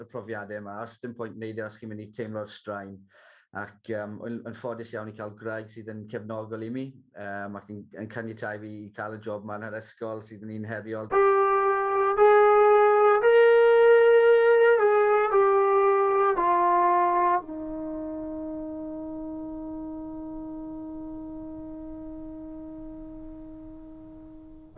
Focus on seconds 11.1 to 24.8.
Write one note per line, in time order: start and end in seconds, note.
11.11 12.17 G4
12.17 13.21 G#4
13.21 14.78 A#4
14.78 15.31 G#4
15.31 16.36 G4
16.36 17.41 F4
17.41 24.77 D#4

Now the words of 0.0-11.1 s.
y profiadau yma. Os dim pwynt wneud e os chi'n mynd i teimlo'r straen. Ac um, yn ffodus iawn i cael Greg sydd yn cefnogol i mi um, ac yn, yn caniatau fi i cael y job ma'n yr ysgol sydd yn un heriol,